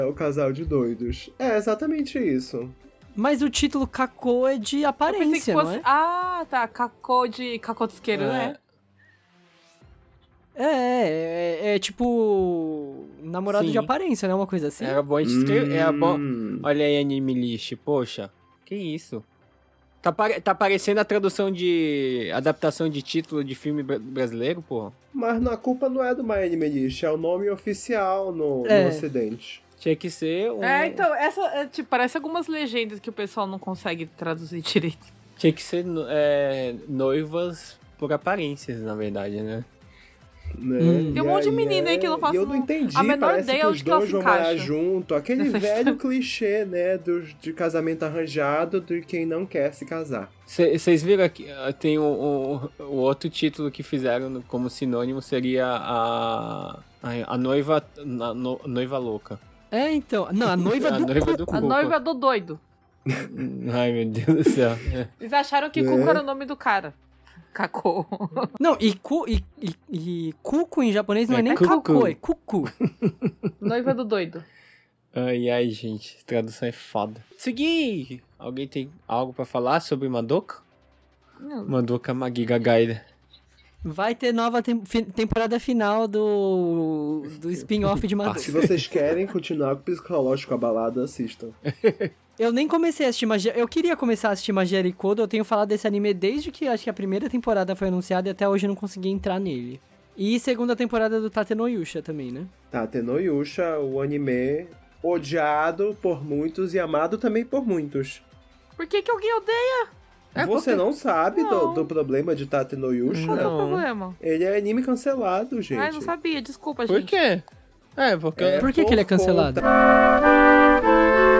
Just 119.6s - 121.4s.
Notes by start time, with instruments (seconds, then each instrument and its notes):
119.60 clarinet A3, bassoon C4, oboe F#4, flute D5
120.20 bassoon B3, clarinet D4, oboe G4
120.81 bassoon A3, clarinet E4, oboe A4, flute C5
121.12 clarinet F#4